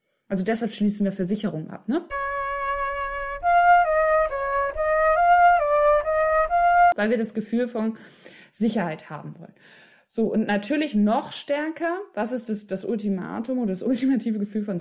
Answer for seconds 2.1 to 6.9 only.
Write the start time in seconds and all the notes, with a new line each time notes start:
2.10 C#5
3.41 F5
3.84 D#5
4.29 C#5
4.75 D#5
5.16 F5
5.59 D5
6.03 D#5
6.49 F5